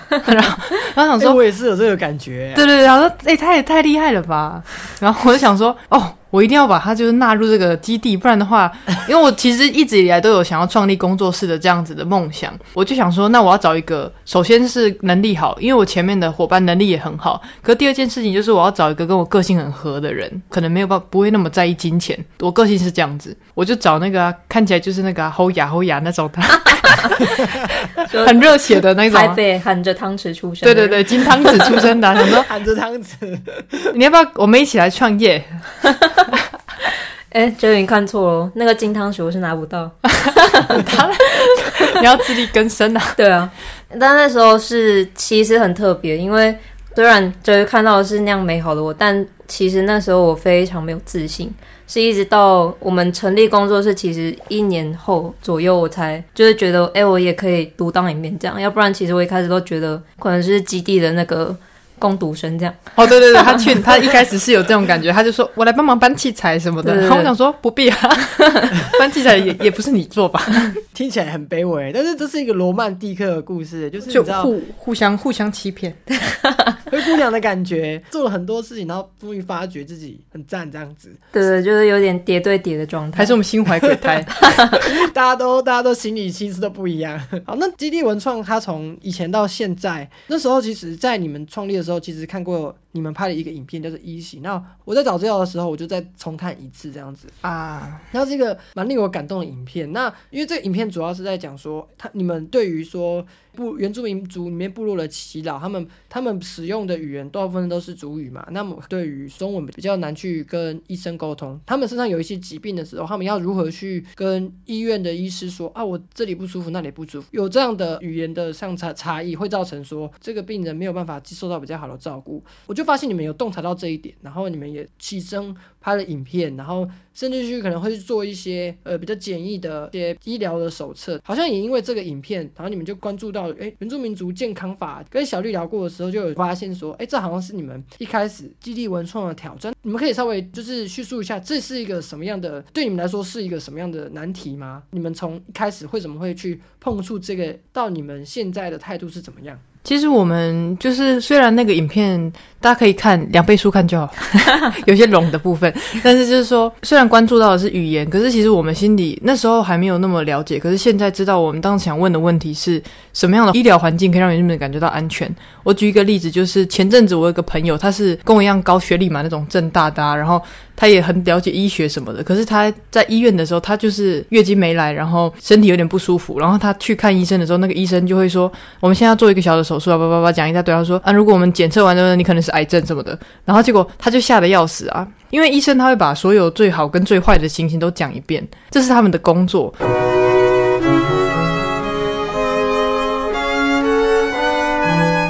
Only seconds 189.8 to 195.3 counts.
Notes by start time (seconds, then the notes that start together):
189.80 B2 D#4 F#4 B4
190.79 C#3 C#4 E4 E5
191.05 D#3 F#4
191.30 E3 G#4
191.56 F#3
191.81 G#3 D#5
192.32 C4
193.30 C#4 F5
193.81 A4 F#5
194.31 B3 D4 B4
194.81 E3 G#5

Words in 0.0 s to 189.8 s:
然后，然后想说，我也是有这个感觉。对对对，然后说：哎，他也太厉害了吧！然后我就想说：哦。我一定要把它就是纳入这个基地，不然的话，因为我其实一直以来都有想要创立工作室的这样子的梦想，我就想说，那我要找一个，首先是能力好，因为我前面的伙伴能力也很好。可第二件事情就是我要找一个跟我个性很合的人，可能没有办法不会那么在意金钱。我个性是这样子，我就找那个看起来就是那个吼哑吼哑那种的，很热血的那种，台北含着汤匙出生，对对对，金汤匙出生的，想说。含着汤匙，你要不要我们一起来创业？哎，哲宇看错了，那个金汤匙我是拿不到。你要自力更生啊！对啊，但那时候是其实很特别，因为虽然哲宇看到的是那样美好的我，但其实那时候我非常没有自信，是一直到我们成立工作室，其实一年后左右，我才就是觉得，哎，我也可以独当一面这样。要不然，其实我一开始都觉得可能是基地的那个。攻读生这样哦，对对对，他去他一开始是有这种感觉，他就说我来帮忙搬器材什么的。然后我想说不必啊，搬器材也也不是你做吧？听起来很卑微，但是这是一个罗曼蒂克的故事，就是就互互相互相欺骗，灰姑娘的感觉， 做了很多事情，然后终于发觉自己很赞这样子。对对，就是有点叠对叠的状态，还是我们心怀鬼胎大家都大家都心里心思都不一样。好，那基地文创它从以前到现在，那时候其实，在你们创立的时候。其实看过你们拍的一个影片，叫做《一喜》。那我在找资料的时候，我就再重看一次，这样子啊。那是一个蛮令我感动的影片。那因为这个影片主要是在讲说，他你们对于说。部原住民族里面部落的祈祷，他们他们使用的语言大部分都是族语嘛。那么对于中文比较难去跟医生沟通，他们身上有一些疾病的时候，他们要如何去跟医院的医师说啊，我这里不舒服，那里不舒服，有这样的语言的上差差异，会造成说这个病人没有办法接受到比较好的照顾。我就发现你们有洞察到这一点，然后你们也起身拍了影片，然后甚至去可能会去做一些呃比较简易的一些医疗的手册，好像也因为这个影片，然后你们就关注到，哎，原住民族健康法跟小绿聊过的时候，就有发现说，哎，这好像是你们一开始基地文创的挑战，你们可以稍微就是叙述一下，这是一个什么样的，对你们来说是一个什么样的难题吗？你们从一开始为什么会去碰触这个，到你们现在的态度是怎么样？其实我们就是虽然那个影片大家可以看两倍速看就好，有些冗的部分，但是就是说虽然关注到的是语言，可是其实我们心里那时候还没有那么了解，可是现在知道我们当时想问的问题是什么样的医疗环境可以让人们感觉到安全。我举一个例子，就是前阵子我有个朋友，他是跟我一样高学历嘛，那种正大的，然后。他也很了解医学什么的，可是他在医院的时候，他就是月经没来，然后身体有点不舒服，然后他去看医生的时候，那个医生就会说：“我们现在要做一个小的手术啊，叭叭叭讲一大堆。”他说：“啊，如果我们检测完之后，你可能是癌症什么的。”然后结果他就吓得要死啊，因为医生他会把所有最好跟最坏的情形都讲一遍，这是他们的工作。